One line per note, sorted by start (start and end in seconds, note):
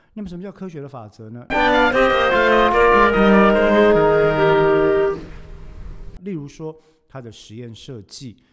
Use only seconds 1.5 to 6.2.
1.50 1.92 B3
1.50 1.92 D4
1.50 1.70 G5
1.57 1.90 D5
1.73 1.93 F5
1.90 2.11 C4
1.90 2.30 G4
1.90 2.71 C5
1.90 2.33 D#5
2.11 2.31 A#3
2.30 2.71 A3
2.30 3.11 F4
2.30 2.51 F5
2.51 2.71 D#5
2.71 2.91 A#3
2.71 3.72 A#4
2.71 3.12 D5
2.93 3.13 G#3
3.11 3.55 G3
3.11 5.12 D#4
3.11 3.32 D#5
3.32 3.52 D5
3.54 3.95 G#3
3.54 3.94 C5
3.72 4.33 G#4
3.94 5.15 D#3
3.94 5.15 A#4
4.36 5.17 G4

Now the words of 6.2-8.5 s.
例如说它的实验设计，